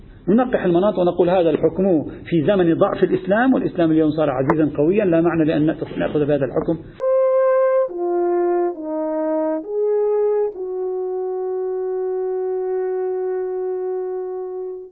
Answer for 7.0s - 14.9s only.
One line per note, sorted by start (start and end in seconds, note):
7.00 7.88 C5
7.89 8.74 F4
8.74 9.62 D#4
9.63 10.51 G#4
10.54 14.91 F#4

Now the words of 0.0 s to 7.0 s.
ننقح المناط ونقول هذا الحكم في زمن ضعف الإسلام والإسلام اليوم صار عزيزا قويا. لا معنى لأن نأخذ بهذا الحكم